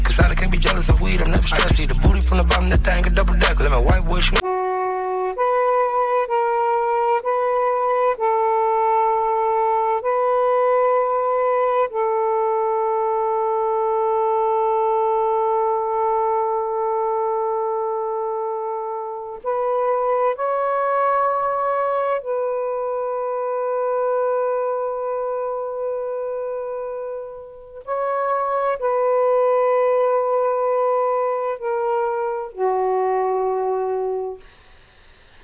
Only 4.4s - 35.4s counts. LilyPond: \new Staff \with { instrumentName = "saxophone" } { \time 4/4 \tempo 4 = 64 fis'4 b'4 ais'4 b'4 | a'2 b'2 | a'1~ | a'1 |
b'4 cis''2 b'4~ | b'1~ | b'4 cis''4 b'2~ | b'4 ais'4 fis'2 | }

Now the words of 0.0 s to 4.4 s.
Cause I can't be jealous of weed, I'm never stressed. See the booty from the bottom, that thing a double decker. Let my white boy shoot